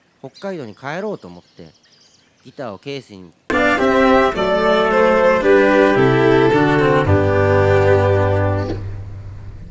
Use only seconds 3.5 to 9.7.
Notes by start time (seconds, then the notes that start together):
3.50 B3 D4 D5 F5
3.78 C4 G4 E5
4.33 F#3 A3 A4 D5
4.90 C5
5.41 G3 D4 G4 B4
5.94 C3 E4 A4
6.51 D3 D4 F#4
6.79 C4
7.05 G2 B3 D4 G4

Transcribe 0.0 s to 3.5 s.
う北海道に帰ろうと思ってギターをケースに